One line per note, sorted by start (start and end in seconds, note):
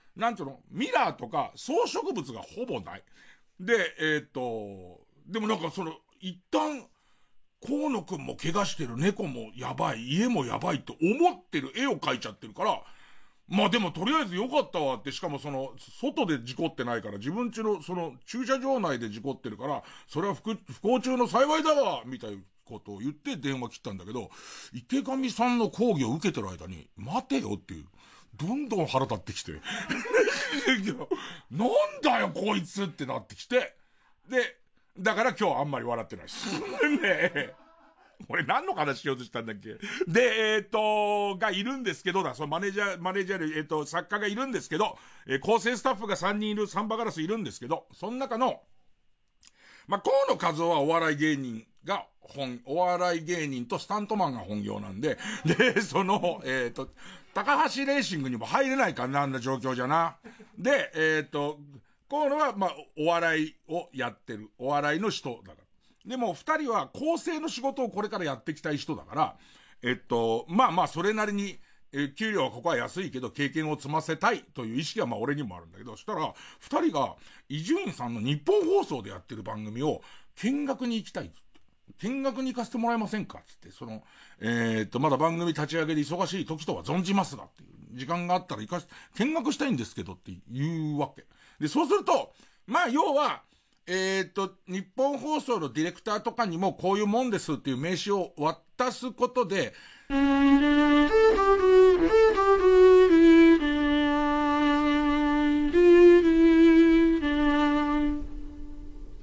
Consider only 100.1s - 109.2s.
100.10 100.60 C#4
100.60 101.09 D4
101.09 101.34 A4
101.36 101.59 G4
101.59 101.96 F#4
101.99 102.09 E3
102.09 102.34 A4
102.35 102.59 G4
102.59 103.09 F#4
103.09 103.59 E4
103.59 105.72 D4
105.73 106.22 F4
106.22 107.21 E4
107.21 108.21 D4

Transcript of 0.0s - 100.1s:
なんていうの、ミラーとか装飾物がほぼない。で、えー、っと、でもなんかその、一旦、河野くんも怪我してる、猫もやばい、家もやばいって思ってる絵を描いちゃってるから、まあでもとりあえず良かったわって、しかもその、外で事故ってないから、自分家のその、駐車場内で事故ってるから、それは不不幸中の幸いだわみたいなことを言って電話切ったんだけど、池上さんの講義を受けてる間に、待てよっていう。どんどん腹立ってきて。なんだよ、こいつってなってきて。で、だから今日あんまり笑ってないです。ね 俺何の話しようとしたんだっけで、えっ、ー、と、がいるんですけどだ、そのマネージャー、マネージャーで、えっ、ー、と、作家がいるんですけど、えー、構成スタッフが3人いるサンバガラスいるんですけど、その中の、まあ、河野和夫はお笑い芸人が本、お笑い芸人とスタントマンが本業なんで、で、その、えっ、ー、と、高橋レーシングにも入れないかな、あんな状況じゃな。で、えっ、ー、と、河野は、まあ、お笑いをやってる。お笑いの人だから。でも、二人は構成の仕事をこれからやっていきたい人だから、えっと、まあまあ、それなりに、え、給料はここは安いけど経験を積ませたいという意識はまあ俺にもあるんだけど、そしたら、二人が、伊集院さんの日本放送でやってる番組を見学に行きたい。見学に行かせてもらえませんか？つって、その、えー、っと、まだ番組立ち上げで忙しい時とは存じますがっていう、時間があったら行かし、見学したいんですけどって言うわけ。で、そうすると、まあ、要は、えー、っと、日本放送のディレクターとかにもこういうもんですっていう名刺を渡すことで、